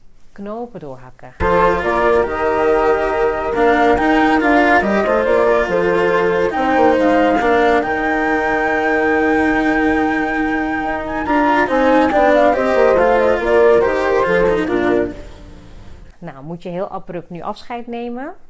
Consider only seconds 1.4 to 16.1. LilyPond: <<
  \new Staff \with { instrumentName = "flute" } { \time 4/4 \tempo 4 = 140 c''4 d''4 dis''2~ | dis''4 f''4 g''4 f''4 | dis''4 d''4 c''2 | g''4 f''2 g''4~ |
g''1~ | g''2~ g''8 gis''8 ais''4 | gis''4 g''8 f''8 dis''4 f''8 dis''8 | d''4 c''2 ais'4 | }
  \new Staff \with { instrumentName = "horn" } { \time 4/4 a'4 ais'2.~ | ais'1~ | ais'8 c''4 ais'8 a'2 | c''2 ais'2~ |
ais'1~ | ais'1 | c''4 d''4 c''2 | ais'2 a'4 f'4 | }
  \new Staff \with { instrumentName = "cello" } { \time 4/4 f'2 g'2~ | g'4 d'4 dis'4 f'4 | g'8 f'2.~ f'8 | dis'2 d'4 dis'4~ |
dis'1~ | dis'2. f'4 | dis'4 d'4 g'4 f'4~ | f'4 g'4 f'8 dis'8 d'4 | }
  \new Staff \with { instrumentName = "bassoon" } { \time 4/4 f4 ais4 dis2~ | dis4 ais4 dis'4 d'4 | g8 a8 ais4 f2 | c'8 ais8 gis4 ais4 dis4~ |
dis1~ | dis2 dis'4 d'4 | c'4 b4 c'8 ais8 a4 | ais4 dis4 f4 ais,4 | }
>>